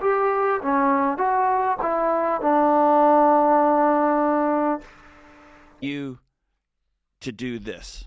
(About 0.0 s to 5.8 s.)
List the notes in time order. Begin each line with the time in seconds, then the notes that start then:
0.00 G4
0.62 C#4
1.17 F#4
1.82 E4
2.41 D4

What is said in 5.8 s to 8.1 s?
you to do this.